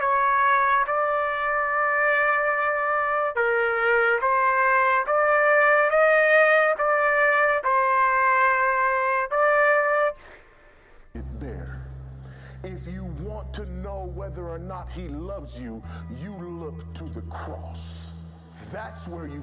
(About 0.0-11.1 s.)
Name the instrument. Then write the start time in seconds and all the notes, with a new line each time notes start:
trumpet
0.00 C#5
0.87 D5
3.35 A#4
4.21 C5
5.06 D5
5.90 D#5
6.78 D5
7.63 C5
9.30 D5